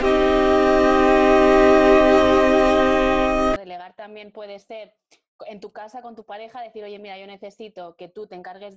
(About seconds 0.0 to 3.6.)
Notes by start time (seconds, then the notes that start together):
0.00 C4 D#4 G4 D#5